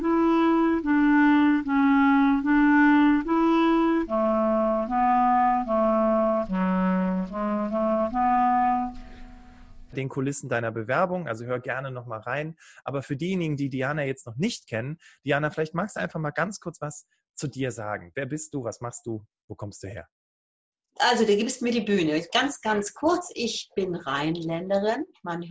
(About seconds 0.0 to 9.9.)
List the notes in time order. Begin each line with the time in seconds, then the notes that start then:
0.00 E4
0.82 D4
1.63 C#4
2.42 D4
3.24 E4
4.06 A3
4.87 B3
5.65 A3
6.46 F#3
7.29 G#3
7.69 A3
8.10 B3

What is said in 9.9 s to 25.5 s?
den Kulissen deiner Bewerbung, also hör gerne nochmal rein. Aber für diejenigen, die Diana jetzt noch nicht kennen, Diana, vielleicht magst du einfach mal ganz kurz was zu dir sagen. Wer bist du? Was machst du? Wo kommst du her? Also, du gibst mir die Bühne. Ganz, ganz kurz. Ich bin Rheinländerin, man